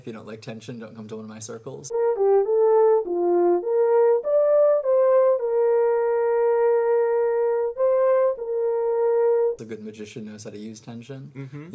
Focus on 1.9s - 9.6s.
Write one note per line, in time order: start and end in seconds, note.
1.90 2.16 A#4
2.16 2.45 G4
2.45 3.04 A4
3.05 3.62 F4
3.62 4.22 A#4
4.23 4.83 D5
4.83 5.39 C5
5.39 7.76 A#4
7.76 8.35 C5
8.38 9.56 A#4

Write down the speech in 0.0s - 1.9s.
If you don't like tension don't come to one of my circles.